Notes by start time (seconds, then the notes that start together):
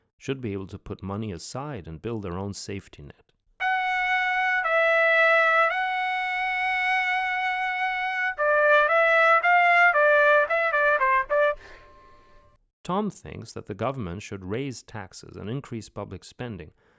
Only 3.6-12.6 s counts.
3.60 F#5
4.64 E5
5.70 F#5
8.37 D5
8.88 E5
9.42 F5
9.93 D5
10.49 E5
10.72 D5
10.99 C5
11.30 D5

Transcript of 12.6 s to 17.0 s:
Tom thinks that the government should raise taxes and increase public spending,